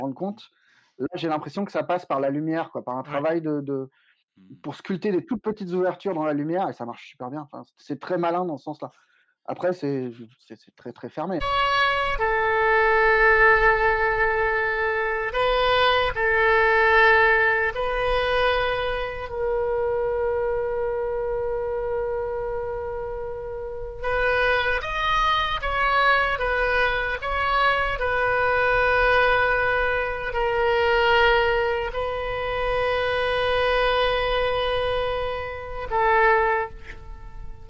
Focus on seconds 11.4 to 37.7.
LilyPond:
\new Staff \with { instrumentName = "oboe" } { \time 4/4 \tempo 4 = 76 cis''4 a'2.~ | a'4 b'4 a'2 | b'2 ais'2~ | ais'1 |
b'4 dis''4 cis''4 b'4 | cis''4 b'2. | ais'2 b'2~ | b'2. a'4 | }